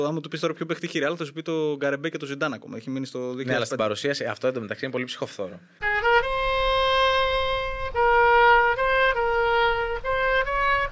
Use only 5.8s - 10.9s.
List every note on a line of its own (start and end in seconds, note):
5.82 6.02 G#4
6.02 6.22 A#4
6.22 7.91 C5
7.94 8.76 A#4
8.76 9.14 C5
9.14 9.99 A#4
10.04 10.45 C5
10.45 10.87 C#5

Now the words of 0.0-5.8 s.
Άμα του πεις τώρα ποιο παίχτη χειριά, θα σου πει το Γκαρεμπέ και το Ζιντάν ακόμα. Έχει μείνει στο 2005. Ναι, αλλά στην παρουσίαση αυτό εντωμεταξύ είναι πολύ ψυχοφθόρο